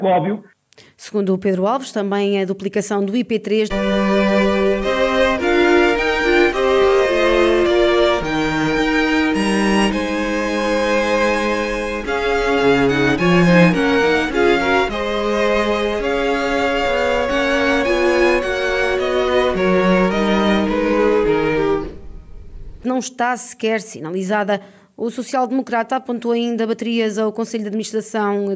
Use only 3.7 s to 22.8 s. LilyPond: <<
  \new Staff \with { instrumentName = "violin" } { \time 4/4 \tempo 4 = 106 d''2 dis''4 f''4 | g''4 dis''2 d''4 | g''2 ais''4 gis''4~ | gis''2~ gis''8. f''4~ f''16~ |
f''16 fis''8 gis''4 fis''4 f''4 dis''16~ | dis''4.~ dis''16 f''2~ f''16 | fis''4 gis''4 fis''4 dis''4 | cis''4 dis''4 b'4 ais'4 | }
  \new Staff \with { instrumentName = "violin" } { \time 4/4 b'2 c''4 ais'4~ | ais'4 c''2 ais'4~ | ais'2. c''4~ | c''2~ c''8. gis'4~ gis'16~ |
gis'8. cis''8 c''8 ais'4 gis'8 ais'8 c''16~ | c''4.~ c''16 cis''2~ cis''16~ | cis''2.~ cis''8 b'8 | ais'2~ ais'8 gis'4 g'8 | }
  \new Staff \with { instrumentName = "viola" } { \time 4/4 g'2. f'4 | dis'8 f'8 g'4 f'2 | dis'1~ | dis'2~ dis'8. cis'4~ cis'16~ |
cis'16 dis'8 f'8 dis'8 cis'8 dis'8 f'8 fis'8 gis'16~ | gis'1 | cis'4 f'4 fis'2~ | fis'4 dis'2. | }
  \new Staff \with { instrumentName = "cello" } { \time 4/4 g2 c'4 d'4 | dis'8 d'8 c'8 ais8 a4 ais4 | dis4 dis'4 g4 gis4~ | gis2~ gis8. cis'4 cis16~ |
cis8. f4 ais4 cis'4 gis16~ | gis4.~ gis16 cis'4. b8. | ais4 b4 ais4 b4 | fis4 g4 gis4 dis4 | }
>>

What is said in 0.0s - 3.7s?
que óbvio Segundo o Pedro Alves, também a duplicação do IP3